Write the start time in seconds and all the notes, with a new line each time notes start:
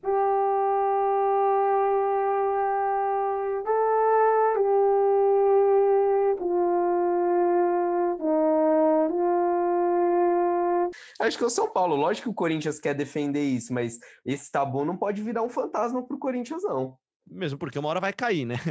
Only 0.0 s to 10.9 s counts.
0.03 G4
3.65 A4
4.55 G4
6.40 F4
8.19 D#4
9.09 F4